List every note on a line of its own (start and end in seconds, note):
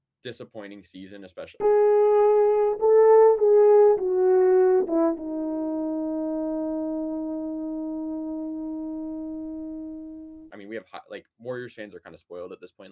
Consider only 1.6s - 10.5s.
1.60 2.78 G#4
2.79 3.37 A4
3.37 3.97 G#4
3.97 4.86 F#4
4.87 5.16 E4
5.16 10.51 D#4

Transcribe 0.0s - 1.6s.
disappointing season, especially.